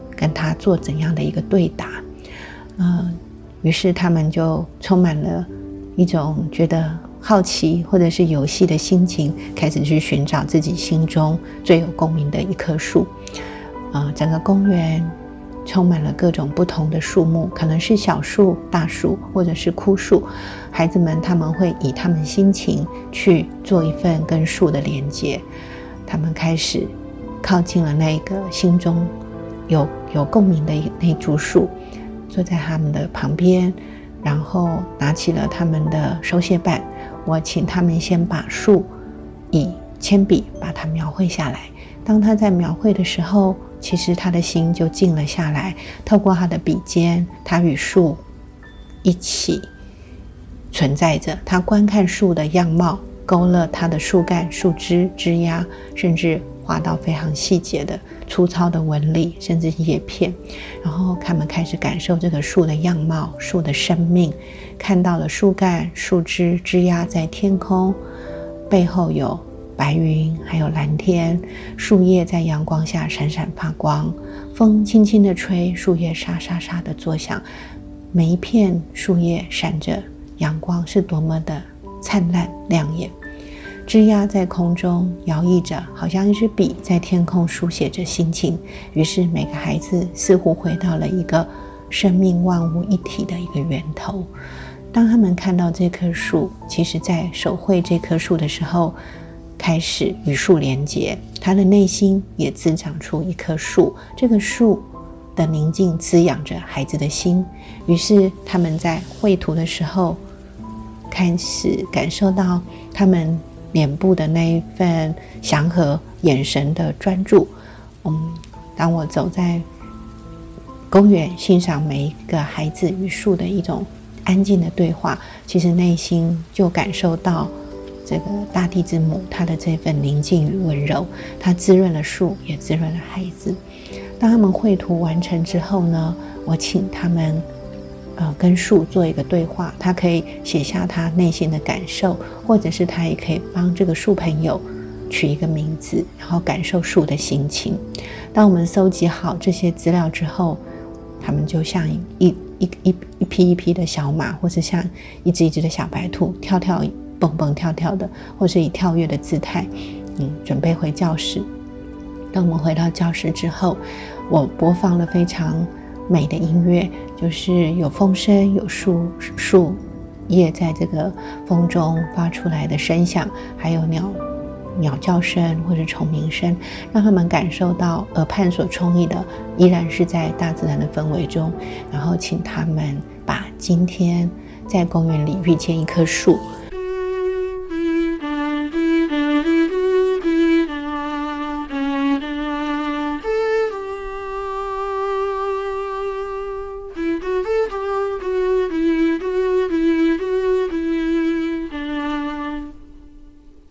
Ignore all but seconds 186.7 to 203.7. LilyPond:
\new Staff \with { instrumentName = "viola" } { \time 4/4 \tempo 4 = 120 fis'2 e'4 d'4 | e'8. d'8. e'8 fis'4 e'4 | d'2 cis'4 d'4~ | d'4 a'4 g'2~ |
g'1~ | g'8 e'8 fis'8 a'8 g'4 fis'4 | e'4 fis'4 e'4 fis'4 | e'2 d'2 | }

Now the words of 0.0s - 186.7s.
跟它做怎样的一个对答。嗯，于是他们就充满了一种觉得好奇或者是游戏的心情，开始去寻找自己心中最有共鸣的一棵树。啊，整个公园。充满了各种不同的树木，可能是小树、大树，或者是枯树。孩子们他们会以他们心情去做一份跟树的连接。他们开始靠近了那个心中有有共鸣的那株树，坐在他们的旁边，然后拿起了他们的手写板。我请他们先把树以铅笔把它描绘下来。当他在描绘的时候。其实他的心就静了下来，透过他的笔尖，他与树一起存在着。他观看树的样貌，勾勒它的树干、树枝、枝丫，甚至画到非常细节的粗糙的纹理，甚至叶片。然后他们开始感受这个树的样貌、树的生命，看到了树干、树枝、枝丫在天空背后有。白云，还有蓝天，树叶在阳光下闪闪发光，风轻轻地吹，树叶沙沙沙地作响，每一片树叶闪着阳光，是多么的灿烂亮眼。枝桠在空中摇曳着，好像一支笔在天空书写着心情。于是，每个孩子似乎回到了一个生命万物一体的一个源头。当他们看到这棵树，其实在手绘这棵树的时候。开始与树连接，他的内心也滋长出一棵树。这个树的宁静滋养着孩子的心。于是他们在绘图的时候，开始感受到他们脸部的那一份祥和，眼神的专注。嗯，当我走在公园，欣赏每一个孩子与树的一种安静的对话，其实内心就感受到。这个大地之母，她的这份宁静与温柔，它滋润了树，也滋润了孩子。当他们绘图完成之后呢，我请他们，呃，跟树做一个对话。他可以写下他内心的感受，或者是他也可以帮这个树朋友取一个名字，然后感受树的心情。当我们搜集好这些资料之后，他们就像一一一一匹一匹的小马，或者像一只一只的小白兔，跳跳。蹦蹦跳跳的，或是以跳跃的姿态，嗯，准备回教室。当我们回到教室之后，我播放了非常美的音乐，就是有风声，有树树叶在这个风中发出来的声响，还有鸟鸟叫声或者虫鸣声，让他们感受到耳畔所充溢的依然是在大自然的氛围中。然后请他们把今天在公园里遇见一棵树。